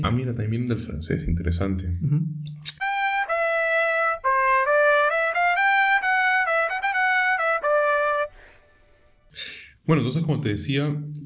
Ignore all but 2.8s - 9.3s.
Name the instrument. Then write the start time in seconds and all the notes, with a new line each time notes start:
trumpet
2.80 G5
3.28 E5
4.23 C5
4.65 D5
5.10 E5
5.34 F5
5.56 G5
6.01 F#5
6.46 E5
6.69 F#5
6.82 G5
6.93 F#5
7.38 E5
7.62 D5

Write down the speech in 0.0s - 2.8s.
Ah, mira, también vienen del francés, interesante. Ujú.